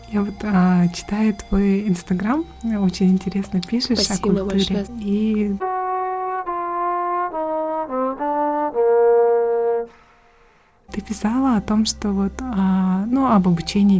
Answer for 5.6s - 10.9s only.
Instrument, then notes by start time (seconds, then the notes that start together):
trombone
5.60 F#4
6.45 F4
7.31 D#4
7.88 C4
8.18 D4
8.72 A#3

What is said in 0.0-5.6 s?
Я вот а, читаю твой инстаграм, очень интересно пишешь Спасибо о культуре. большое. И